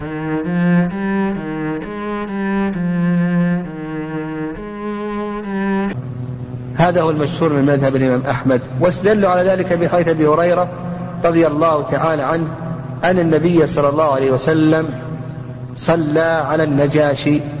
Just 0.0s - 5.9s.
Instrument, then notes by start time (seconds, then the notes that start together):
cello
0.00 D#3
0.45 F3
0.90 G3
1.35 D#3
1.84 G#3
2.27 G3
2.74 F3
3.64 D#3
4.55 G#3
5.43 G3